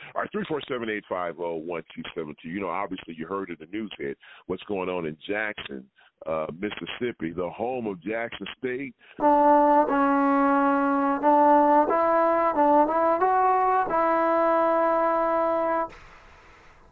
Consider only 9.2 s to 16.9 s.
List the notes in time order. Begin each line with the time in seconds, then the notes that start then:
9.20 D4
9.88 C#4
11.21 D4
11.88 E4
12.54 D4
12.87 E4
13.19 F#4
13.89 E4